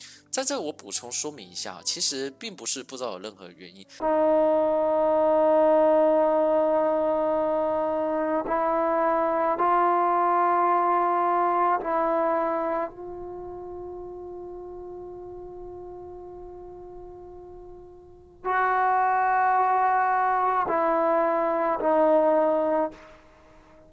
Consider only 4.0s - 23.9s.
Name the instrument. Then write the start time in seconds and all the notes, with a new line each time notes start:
trombone
4.00 D#4
8.46 E4
9.58 F4
11.80 E4
12.89 F4
18.44 F#4
20.68 E4
21.80 D#4